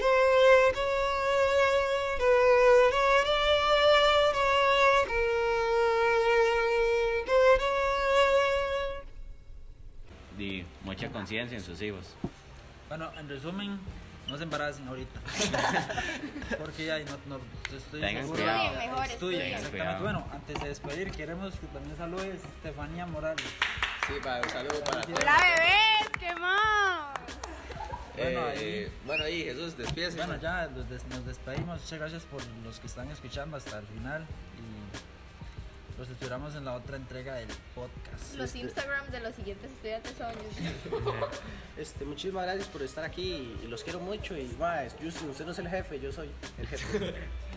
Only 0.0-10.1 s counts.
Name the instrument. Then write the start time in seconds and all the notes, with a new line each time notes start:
violin
0.00 C5
0.74 C#5
2.19 B4
2.91 C#5
3.24 D5
4.33 C#5
5.08 A#4
7.27 C5
7.58 C#5